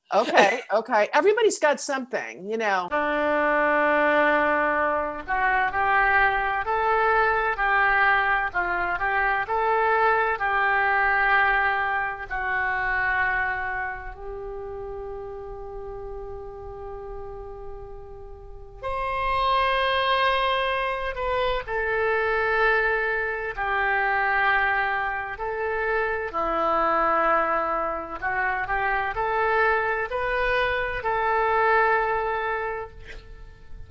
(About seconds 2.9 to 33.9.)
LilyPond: \new Staff \with { instrumentName = "oboe" } { \time 4/4 \tempo 4 = 64 d'2~ d'8 fis'8 g'4 | a'4 g'4 f'8 g'8 a'4 | g'2 fis'2 | g'1~ |
g'4 c''2~ c''8 b'8 | a'2 g'2 | a'4 e'2 fis'8 g'8 | a'4 b'4 a'2 | }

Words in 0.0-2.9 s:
okay, okay. Everybody's got something, you know.